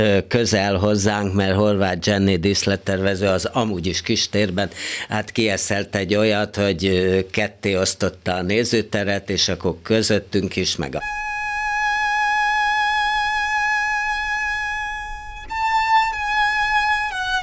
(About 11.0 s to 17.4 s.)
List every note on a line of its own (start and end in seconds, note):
11.00 15.45 G#5
15.49 16.12 A5
16.12 17.11 G#5
17.11 17.43 F#5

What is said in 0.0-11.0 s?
közel hozzánk, mert Horváth Jenny díszlettervező az amúgy is kistérben, hát kieszelt egy olyat, hogy ketté osztotta a nézőteret, és akkor közöttünk is, meg a